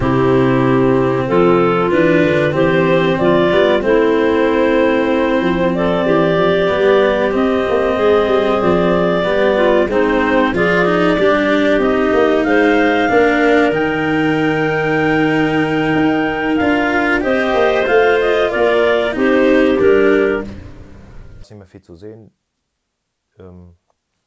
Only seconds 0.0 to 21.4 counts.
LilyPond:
<<
  \new Staff \with { instrumentName = "clarinet" } { \time 4/4 \tempo 4 = 94 g'2 a'4 b'4 | c''4 d''4 c''2~ | c''4 d''2~ d''8 dis''8~ | dis''4. d''2 c''8~ |
c''8 d''2 dis''4 f''8~ | f''4. g''2~ g''8~ | g''2 f''4 dis''4 | f''8 dis''8 d''4 c''4 ais'4 | }
  \new Staff \with { instrumentName = "clarinet" } { \time 4/4 e'2 f'2 | g'4 f'4 e'2~ | e'4 a'8 g'2~ g'8~ | g'8 gis'2 g'8 f'8 dis'8~ |
dis'8 gis'4 g'2 c''8~ | c''8 ais'2.~ ais'8~ | ais'2. c''4~ | c''4 ais'4 g'2 | }
  \new Staff \with { instrumentName = "cello" } { \time 4/4 c'2. d'4 | c'4. b8 c'2~ | c'2~ c'8 b4 c'8~ | c'2~ c'8 b4 c'8~ |
c'8 f'8 dis'8 d'4 dis'4.~ | dis'8 d'4 dis'2~ dis'8~ | dis'2 f'4 g'4 | f'2 dis'4 d'4 | }
  \new Staff \with { instrumentName = "tuba" } { \time 4/4 c2 f4 e8 d8 | e4 f8 g8 a2~ | a8 f4 e8 f8 g4 c'8 | ais8 gis8 g8 f4 g4 gis8~ |
gis8 f4 g4 c'8 ais8 gis8~ | gis8 ais4 dis2~ dis8~ | dis4 dis'4 d'4 c'8 ais8 | a4 ais4 c'4 g4 | }
>>